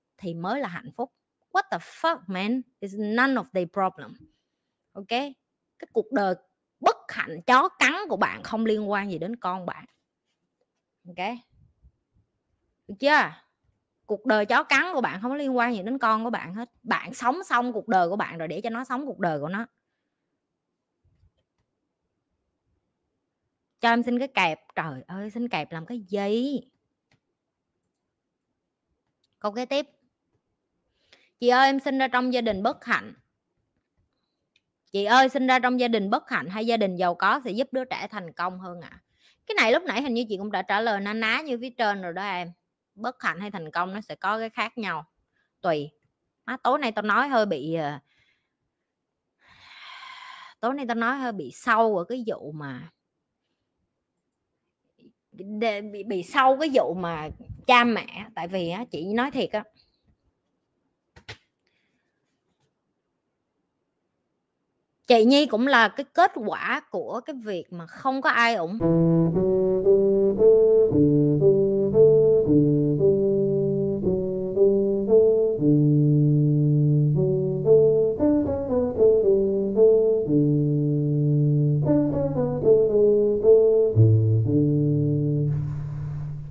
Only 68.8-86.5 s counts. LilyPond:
\new Staff \with { instrumentName = "tuba" } { \time 4/4 \tempo 4 = 115 e4 fis4 g4 a4 | d4 g4 a4 d4 | g2 fis4 g4 | a4 d2. |
fis4 a4 d'8 cis'8 b8 a8 | g4 a4 d2~ | d4 d'8 cis'8 b8 a8 gis4 | a4 a,4 d2 | }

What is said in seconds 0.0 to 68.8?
thì mới là hạnh phúc. What the fuck, man? Is none of the problem. Ok? Cái cuộc đời bất hạnh, chó cắn của bạn không liên quan gì đến con bạn. Ok? Được chưa? Cuộc đời chó cắn của bạn không có liên quan gì đến con của bạn hết. Bạn sống xong cuộc đời của bạn rồi, để cho nó sống cuộc đời của nó. Cho em xin cái kẹp trời ơi xin kẹp làm cái gì? Câu kế tiếp. Chị ơi em sinh ra trong gia đình bất hạnh. Chị ơi sinh ra trong gia đình bất hạnh hay gia đình giàu có sẽ giúp đứa trẻ thành công hơn ạ? À? cái này lúc nãy hình như chị cũng đã trả lời na ná như phía trên rồi đó em. Bất hạnh hay thành công nó sẽ có cái khác nhau. Tùy. À, tối nay tao nói hơi bị ờ, tối nay tao nói hơi bị sâu ở cái vụ mà bị bị sâu cái vụ mà cha mẹ, tại vì á, chị nói thiệt á. Chị nhi cũng là cái kết quả của cái việc mà không có ai ủng